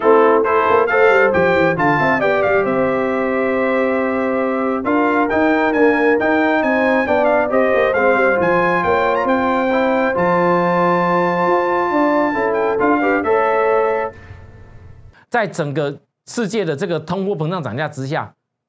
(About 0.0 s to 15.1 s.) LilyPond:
<<
  \new Staff \with { instrumentName = "trumpet" } { \time 4/4 \tempo 4 = 136 a'4 c''4 f''4 g''4 | a''4 g''8 f''8 e''2~ | e''2. f''4 | g''4 gis''4 g''4 gis''4 |
g''8 f''8 dis''4 f''4 gis''4 | g''8. ais''16 g''2 a''4~ | a''1~ | a''8 g''8 f''4 e''2 | }
  \new Staff \with { instrumentName = "horn" } { \time 4/4 e'4 a'4 c''2 | f''8 e''8 d''4 c''2~ | c''2. ais'4~ | ais'2. c''4 |
d''4 c''2. | cis''4 c''2.~ | c''2. d''4 | a'4. b'8 cis''2 | }
  \new Staff \with { instrumentName = "trombone" } { \time 4/4 c'4 e'4 a'4 g'4 | f'4 g'2.~ | g'2. f'4 | dis'4 ais4 dis'2 |
d'4 g'4 c'4 f'4~ | f'2 e'4 f'4~ | f'1 | e'4 f'8 g'8 a'2 | }
  \new Staff \with { instrumentName = "tuba" } { \time 4/4 a4. ais8 a8 g8 f8 e8 | d8 c'8 b8 g8 c'2~ | c'2. d'4 | dis'4 d'4 dis'4 c'4 |
b4 c'8 ais8 gis8 g8 f4 | ais4 c'2 f4~ | f2 f'4 d'4 | cis'4 d'4 a2 | }
>>